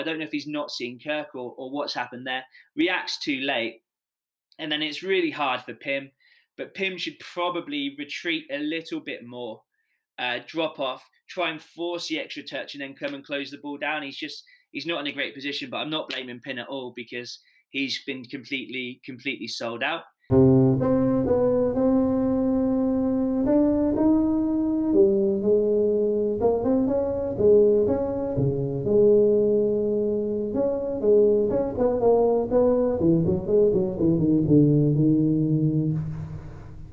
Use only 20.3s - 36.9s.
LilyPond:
\new Staff \with { instrumentName = "tuba" } { \time 4/4 \tempo 4 = 123 c4 c'4 b4 c'4~ | c'2~ c'8 d'4 dis'8~ | dis'4. g4 gis4.~ | gis8 ais8 c'8 cis'4 gis4 cis'8~ |
cis'8 cis4 gis2~ gis8~ | gis4 cis'4 gis4 cis'8 b8 | ais4 b4 e8 fis8 gis8 fis8 | e8 dis8 d4 dis2 | }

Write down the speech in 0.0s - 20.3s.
I don't know if he's not seeing Kirk or, or what's happened there. Reacts too late. And then it's really hard for Pym. But Pym should probably retreat a little bit more uh, drop off, try and force the extra touch, and then come and close the ball down. He's just he's not in a great position. But I'm not blaming Pym at all because he's been completely completely sold out.